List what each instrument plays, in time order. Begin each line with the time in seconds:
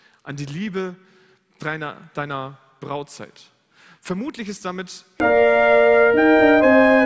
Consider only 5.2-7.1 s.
5.20 tuba A#3, trombone A#4, horn D5, trumpet F5
6.13 tuba D#4, horn D#5, trumpet G5
6.39 tuba D4
6.60 tuba C4, trombone C5, trumpet G#5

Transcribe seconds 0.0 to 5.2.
an die Liebe deiner, deiner Brautzeit. Vermutlich ist damit